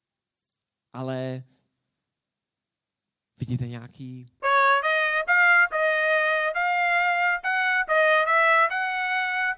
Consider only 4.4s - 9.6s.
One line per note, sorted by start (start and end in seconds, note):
4.42 4.82 C#5
4.82 5.25 D#5
5.27 5.70 F5
5.71 6.54 D#5
6.54 7.40 F5
7.43 7.86 F#5
7.87 8.26 D#5
8.26 8.69 E5
8.70 9.56 F#5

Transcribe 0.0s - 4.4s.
Ale vidíte nějaký,